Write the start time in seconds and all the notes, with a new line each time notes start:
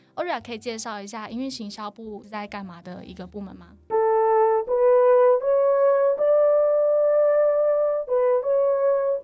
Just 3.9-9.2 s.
3.90 A4
4.67 B4
5.41 C#5
6.18 D5
8.07 B4
8.42 C#5